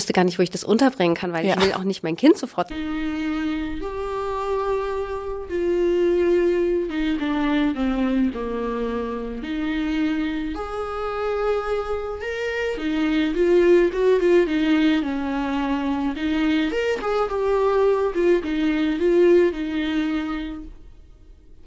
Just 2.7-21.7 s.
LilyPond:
\new Staff \with { instrumentName = "viola" } { \time 4/4 \tempo 4 = 107 dis'2 g'2~ | g'4 f'2~ f'8 dis'8 | d'4 c'4 ais2 | dis'2 gis'2~ |
gis'4 ais'4 dis'4 f'4 | fis'8 f'8 dis'4 cis'2 | dis'4 ais'8 gis'8 g'4. f'8 | dis'4 f'4 dis'2 | }